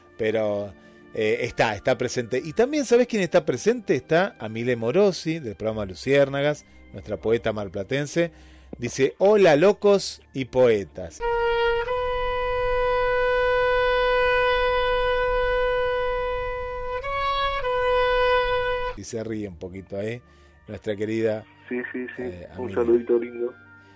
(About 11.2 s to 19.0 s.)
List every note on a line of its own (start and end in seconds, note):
11.20 11.85 A#4
11.86 17.02 B4
17.02 17.62 C#5
17.62 18.91 B4